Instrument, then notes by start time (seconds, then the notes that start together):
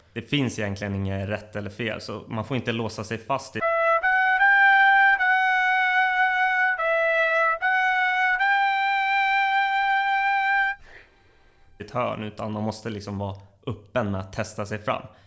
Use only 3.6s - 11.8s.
trumpet
3.60 E5
4.02 F#5
4.39 G5
5.18 F#5
6.77 E5
7.61 F#5
8.39 G5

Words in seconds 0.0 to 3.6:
Det finns egentligen inget rätt eller fel, så man får inte låsa sig fast i